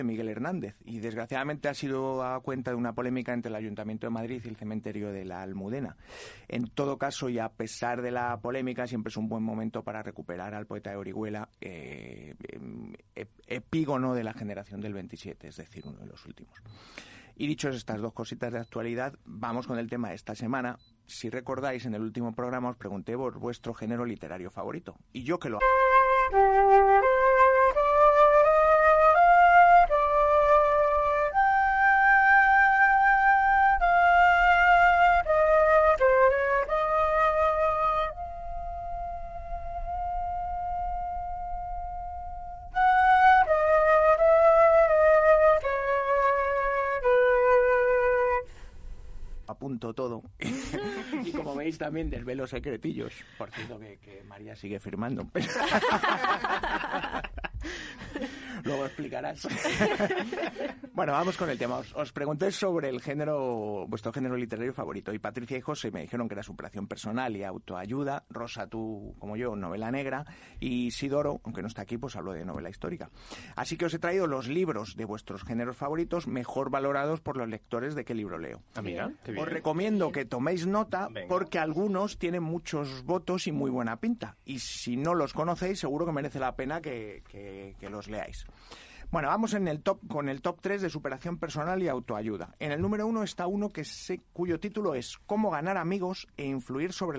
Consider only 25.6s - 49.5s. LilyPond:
\new Staff \with { instrumentName = "flute" } { \time 4/4 \tempo 4 = 84 c''4 g'4 c''4 d''4 | dis''4 f''4 d''2 | g''2.~ g''8 f''8~ | f''4. dis''4 c''8 cis''8 dis''8~ |
dis''4. f''2~ f''8~ | f''1 | fis''4 dis''4 e''4 dis''4 | cis''2 b'2 | }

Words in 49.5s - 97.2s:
apunto todo. y como veis también desvelo secretillos. Por cierto que, que María sigue firmando. Luego explicarás. bueno, vamos con el tema. Os, os pregunté sobre el género, vuestro género literario favorito. Y Patricia y José me dijeron que era superación personal y autoayuda. Rosa, tú, como yo, novela negra. Y Sidoro, aunque no está aquí, pues habló de novela histórica. Así que os he traído los libros de vuestros géneros favoritos mejor valorados por los lectores de qué libro leo. Ah, mira, qué bien. Os recomiendo que toméis nota Venga. porque algunos tienen muchos votos y muy buena pinta. Y si no los conocéis, seguro que merece la pena que, que- que los leáis. Bueno, vamos en el top, con el top 3 de superación personal y autoayuda. En el número 1 está uno que sé, cuyo título es Cómo ganar amigos e influir sobre